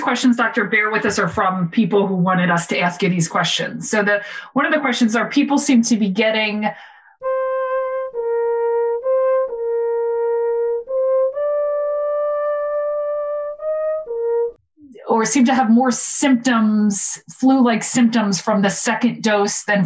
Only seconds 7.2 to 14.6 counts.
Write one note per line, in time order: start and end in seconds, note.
7.21 8.13 C5
8.13 9.02 A#4
9.02 9.48 C5
9.48 10.86 A#4
10.87 11.32 C5
11.32 13.59 D5
13.59 14.05 D#5
14.06 14.52 A#4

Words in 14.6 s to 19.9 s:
or seem to have more symptoms, flu-like symptoms from the second dose than